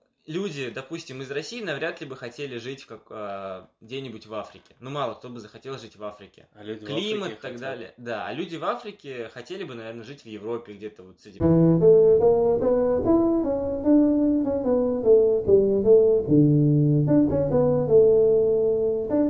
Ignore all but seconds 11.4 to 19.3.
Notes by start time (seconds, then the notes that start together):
11.40 E3
11.80 A3
12.20 A#3
12.61 B3
13.05 E4
13.43 C#4
13.84 D4
14.44 C#4
14.64 B3
15.03 A3
15.46 G3
15.83 A3
16.28 D3
17.07 D4
17.29 C#4
17.51 B3
17.87 A3
19.10 D4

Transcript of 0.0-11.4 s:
люди, допустим, из России навряд ли бы хотели жить в как, а, где-нибудь в Африке. Ну, мало кто бы захотел жить в Африке. А люди Климат и так хотят. далее. Да, а люди в Африке хотели бы, наверное, жить в Европе где-то вот среди.